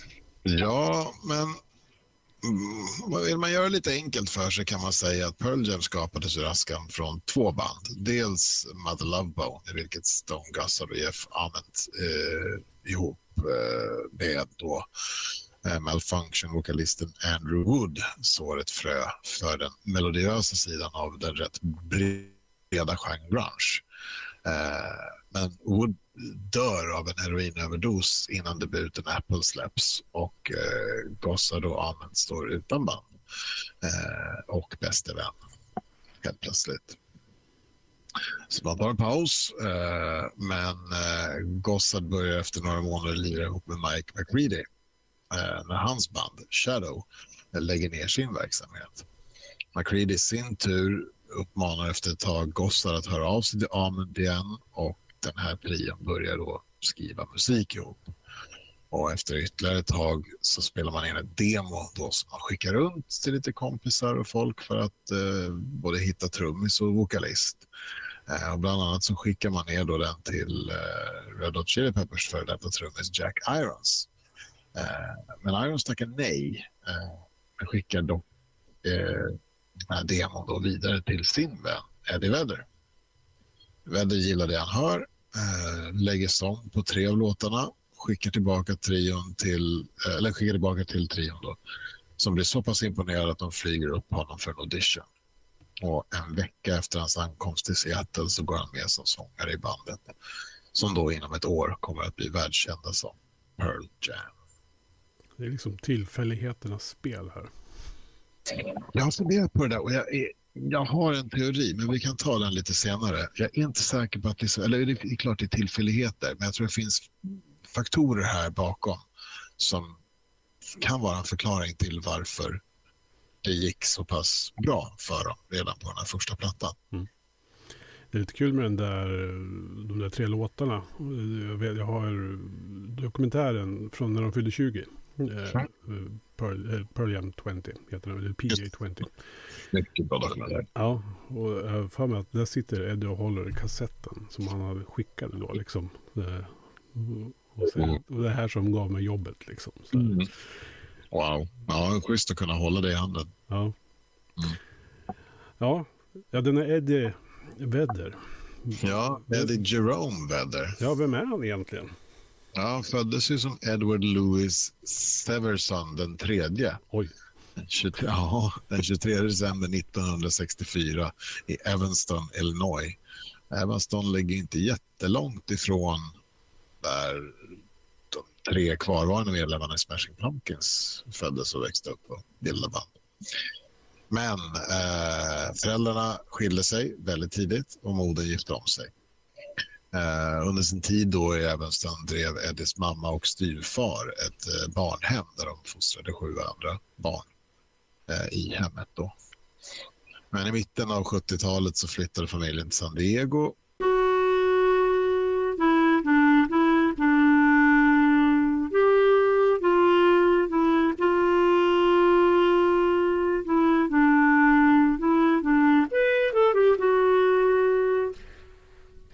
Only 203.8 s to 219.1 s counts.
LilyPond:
\new Staff \with { instrumentName = "clarinet" } { \time 4/4 \tempo 4 = 134 fis'1 | e'4 d'4 e'4 d'4~ | d'2. g'4~ | g'4 f'2 e'4 |
f'1~ | f'4. e'4 d'4.~ | d'4 e'4 d'4 b'4 | a'8 g'8 fis'2. | }